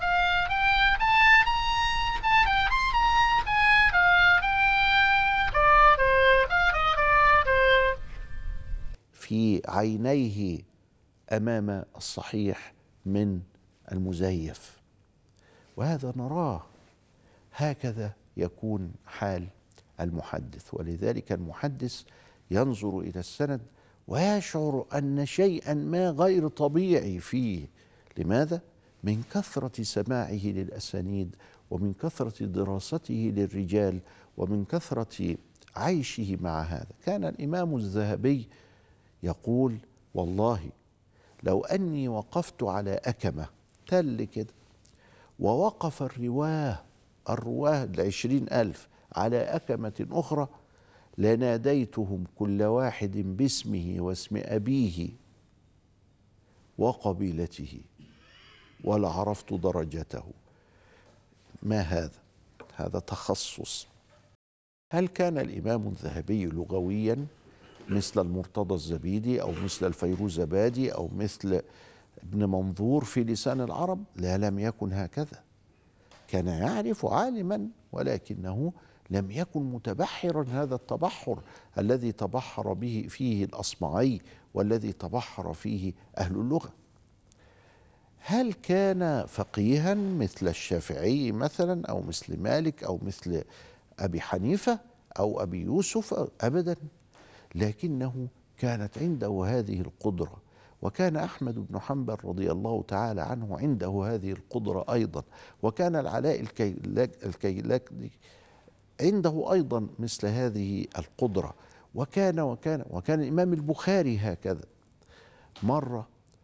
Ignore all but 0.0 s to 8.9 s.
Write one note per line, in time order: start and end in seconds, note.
0.00 0.49 F5
0.49 0.98 G5
0.99 1.45 A5
1.45 2.18 A#5
2.23 2.45 A5
2.45 2.69 G5
2.69 2.92 C6
2.92 3.41 A#5
3.46 3.92 G#5
3.92 4.41 F5
4.41 5.51 G5
5.53 5.97 D5
5.97 6.46 C5
6.49 6.72 F5
6.72 6.96 D#5
6.96 7.45 D5
7.45 7.94 C5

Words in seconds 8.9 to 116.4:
في عينيه أمام الصحيح من المزيف. وهذا نراه. هكذا يكون حال المحدث. ولذلك المحدث ينظر إلى السند ويشعر أن شيئا ما غير طبيعي فيه. لماذا؟ من كثرة سماعه للأسانيد ومن كثرة دراسته للرجال ومن كثرة عيشه مع هذا. كان الإمام الذهبي يقول والله لو أني وقفت على أكمة تل كده ووقف الرواه الرواه العشرين ألف على أكمة أخرى لناديتهم كل واحد باسمه واسم أبيه وقبيلته ولعرفت درجته. ما هذا؟ هذا تخصص. هل كان الإمام الذهبي لغويا مثل المرتضى الزبيدي أو مثل الفيروزبادي أو مثل ابن منظور في لسان العرب؟ لا لم يكن هكذا. كان يعرف عالما ولكنه لم يكن متبحرا هذا التبحر الذي تبحر به فيه الأصمعي والذي تبحر فيه أهل اللغة. هل كان فقيها مثل الشافعي مثلا أو مثل مالك أو مثل أبي حنيفة أو أبي يوسف؟ ابدا. لكنه كانت عنده هذه القدرة وكان أحمد بن حنبل رضي الله تعالى عنه عنده هذه القدرة أيضا وكان العلاء الكيلاكي عنده أيضا مثل هذه القدرة. وكان وكان وكان الإمام البخاري هكذا. مرة